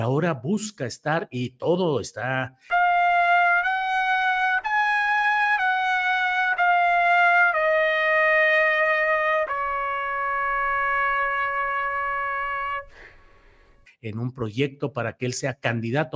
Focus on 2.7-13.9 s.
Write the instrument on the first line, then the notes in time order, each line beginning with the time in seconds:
trumpet
2.70 F5
3.63 F#5
4.64 G#5
5.58 F#5
6.57 F5
7.53 D#5
9.47 C#5